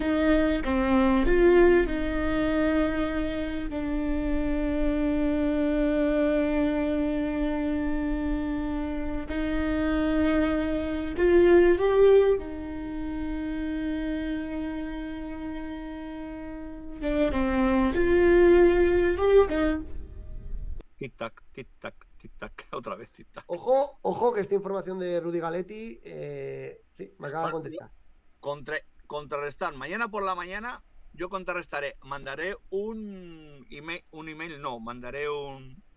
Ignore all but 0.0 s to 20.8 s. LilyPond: \new Staff \with { instrumentName = "viola" } { \time 4/4 \tempo 4 = 97 dis'4 c'4 f'4 dis'4~ | dis'2 d'2~ | d'1~ | d'2. dis'4~ |
dis'2 f'4 g'4 | dis'1~ | dis'2.~ dis'8 d'8 | c'4 f'2 g'8 dis'8 | }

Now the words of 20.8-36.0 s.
Tic-tac, tic-tac, tic-tac, otra vez tic-tac. Ojo, ojo que esta información de Rudy Galetti, eh, sí, me acaba de contestar. Contra, contrarrestar. Mañana por la mañana yo contrarrestaré. Mandaré un email, un email, no, mandaré un,